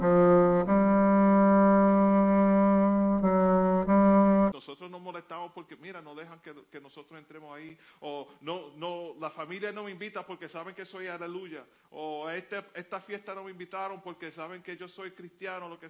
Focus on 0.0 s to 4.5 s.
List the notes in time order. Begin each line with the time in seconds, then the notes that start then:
0.00 F3
0.66 G3
3.21 F#3
3.86 G3